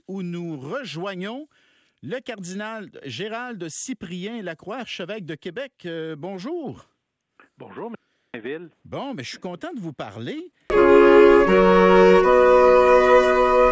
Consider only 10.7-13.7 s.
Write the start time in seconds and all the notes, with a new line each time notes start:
10.70 C#3 F4 G#4 C#5
11.45 F#3 F#4 A#4
12.22 B3 B4 D#5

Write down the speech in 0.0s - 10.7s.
où nous rejoignons le cardinal Gérald Cyprien Lacroix, archevêque de Québec. Euh, bonjour. Bonjour, M. Ville. Bon, mais je suis content de vous parler.